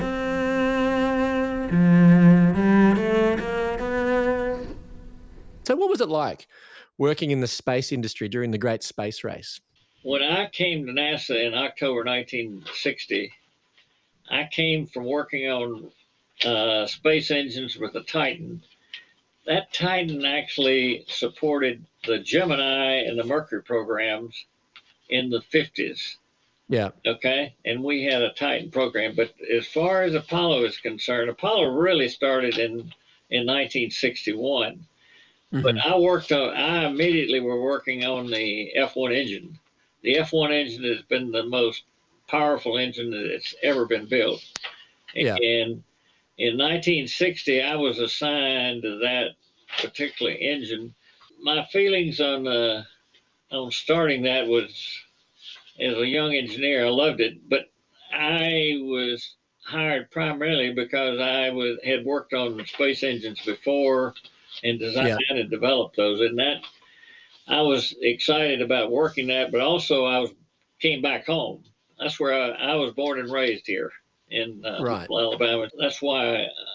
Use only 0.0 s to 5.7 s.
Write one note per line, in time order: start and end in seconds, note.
0.00 1.68 C4
1.70 2.54 F3
2.54 2.96 G3
2.96 3.38 A3
3.39 3.79 A#3
3.79 4.63 B3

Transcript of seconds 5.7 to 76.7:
So, what was it like working in the space industry during the Great Space Race? when I came to NASA in October 1960, I came from working on uh, space engines with the Titan. That Titan actually supported the Gemini and the Mercury programs in the 50s. Yeah. Okay. And we had a Titan program. But as far as Apollo is concerned, Apollo really started in, in 1961. Mm-hmm. But I worked on, I immediately were working on the F1 engine the F1 engine has been the most powerful engine that's ever been built. Yeah. And in 1960, I was assigned to that particular engine. My feelings on uh, on starting that was, as a young engineer, I loved it, but I was hired primarily because I was had worked on space engines before and designed yeah. and developed those, and that I was excited about working that, but also I was came back home. That's where I, I was born and raised here in uh, right. Alabama. That's why I